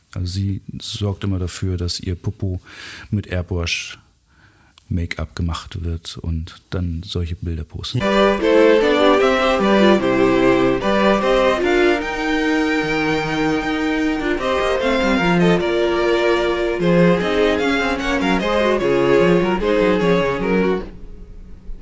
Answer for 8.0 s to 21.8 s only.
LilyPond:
<<
  \new Staff \with { instrumentName = "violin" } { \time 4/4 \tempo 4 = 150 d''4 c''4 d''4 e''4 | d''4 c''2 d''4 | dis''4 f''4 g''2~ | g''1 |
dis''4 f''4. dis''8 d''4~ | d''2 c''4 dis''4 | f''4 fis''8 f''8 dis''4 cis''4~ | cis''4 c''4 cis''4 ais'4 | }
  \new Staff \with { instrumentName = "violin" } { \time 4/4 b'4 a'4. g'4 c''8 | b'4 g'2 b'4 | c''4 ais'2.~ | ais'1 |
c''2 ais'8 a'8 ais'4~ | ais'2 gis'2~ | gis'4 cis''8 ais'8 c''4 gis'4~ | gis'8 ais'8 gis'2~ gis'8 fis'8 | }
  \new Staff \with { instrumentName = "viola" } { \time 4/4 g'4 e'4 d'4 c'8 g'8~ | g'8 f'8 e'2 g'4~ | g'4 f'4 dis'2~ | dis'2.~ dis'8 f'8 |
g'4 c'4 f'2~ | f'2. dis'4 | cis'2 gis'8 fis'8 f'4~ | f'4 dis'4 cis'2 | }
  \new Staff \with { instrumentName = "cello" } { \time 4/4 g4 a4 b4 c'4 | g4 c2 g4 | c'4 d'4 dis'2 | dis2 dis'4. d'8 |
c'8 ais8 a8 g8 f4 ais4~ | ais2 f4 c'4 | cis'8 c'8 ais8 fis8 gis4 cis4 | f8 fis8 gis8 fis8 f8 cis8 fis4 | }
>>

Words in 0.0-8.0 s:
Also sie sorgt immer dafür, dass ihr Popo mit Airbrush Make-up gemacht wird und dann solche Bilder postet.